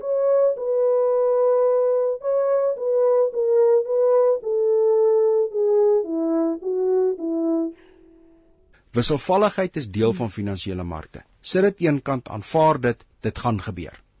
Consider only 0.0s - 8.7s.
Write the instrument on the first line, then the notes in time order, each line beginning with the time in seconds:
horn
0.00 C#5
0.56 B4
2.20 C#5
2.76 B4
3.33 A#4
3.85 B4
4.42 A4
5.51 G#4
6.03 E4
6.62 F#4
7.18 E4